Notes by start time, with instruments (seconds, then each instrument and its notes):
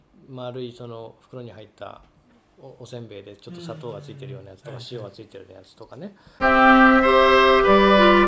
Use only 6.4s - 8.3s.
6.40 bassoon C4, clarinet C4, oboe G4, flute E5
7.01 clarinet G4, oboe C5
7.63 bassoon G3, oboe B4, flute D5
7.97 clarinet F4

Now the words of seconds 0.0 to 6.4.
丸いその袋に入ったおおせんべいでちょっと砂糖がついてるようなやつとか塩がついてるようなやつとかね、